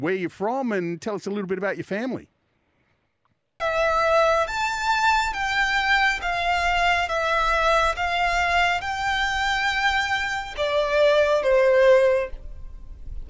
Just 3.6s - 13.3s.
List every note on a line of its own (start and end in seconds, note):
3.60 4.47 E5
4.47 5.33 A5
5.33 6.20 G5
6.21 7.08 F5
7.08 7.95 E5
7.96 8.81 F5
8.81 10.54 G5
10.57 11.42 D5
11.42 12.29 C5